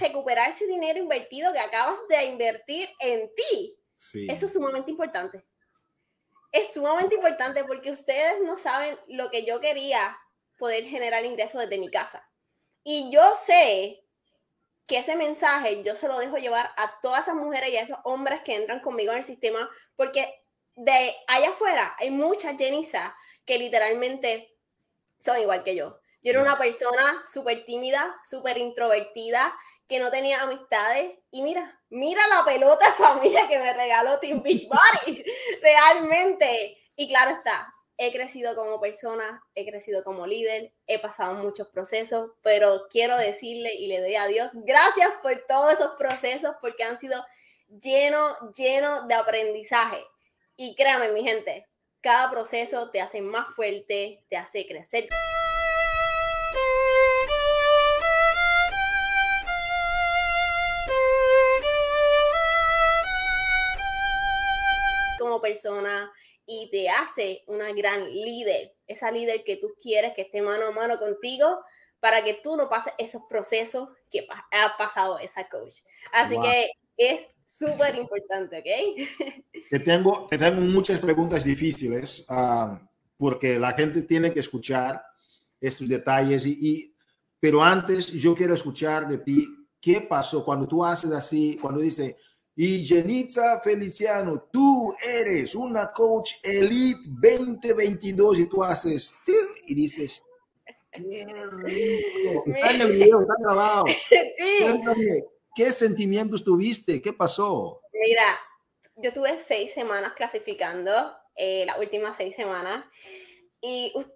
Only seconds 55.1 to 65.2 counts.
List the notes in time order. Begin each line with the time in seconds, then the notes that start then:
55.10 E5
56.54 C5
57.28 D5
58.01 E5
58.34 F5
58.70 G5
59.46 F5
60.88 C5
61.62 D5
62.32 E5
63.03 F#5
63.77 G5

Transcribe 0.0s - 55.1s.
recuperar ese dinero invertido que acabas de invertir en ti. Eso es sumamente importante. Es sumamente importante porque ustedes no saben lo que yo quería poder generar ingresos desde mi casa. Y yo sé que ese mensaje yo se lo dejo llevar a todas esas mujeres y a esos hombres que entran conmigo en el sistema, porque de allá afuera hay muchas Jenisa que literalmente son igual que yo. Yo era una persona súper tímida, súper introvertida, que no tenía amistades. Y mira, mira la pelota de familia que me regaló Team Beachbody. Realmente. Y claro está, he crecido como persona, he crecido como líder, he pasado muchos procesos, pero quiero decirle y le doy a Dios gracias por todos esos procesos porque han sido llenos, llenos de aprendizaje. Y créame, mi gente, cada proceso te hace más fuerte, te hace crecer